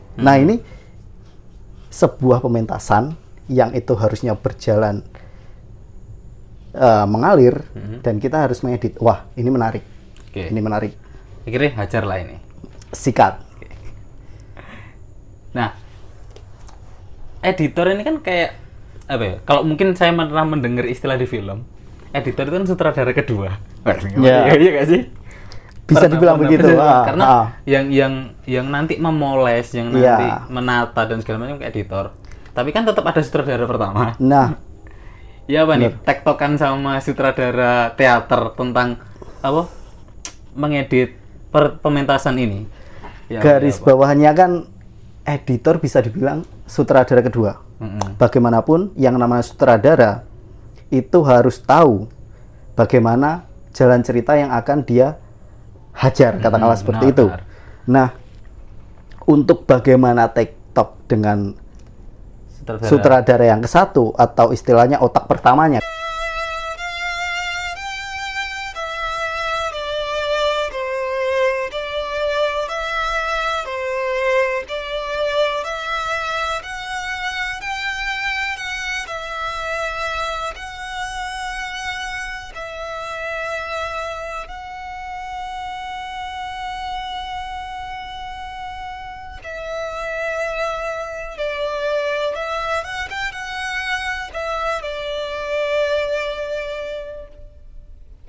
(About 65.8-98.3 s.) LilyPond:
\new Staff \with { instrumentName = "violin" } { \time 4/4 \tempo 4 = 61 e''4 f''4 g''4 e''4 | d''4 c''4 d''4 e''4 | c''4 d''4 e''4 fis''4 | g''4 fis''8 e''4. fis''4~ |
fis''4 e''2 fis''4~ | fis''1 | e''2 d''4 e''8 fis''16 g''16 | fis''4 e''8 d''2~ d''8 | }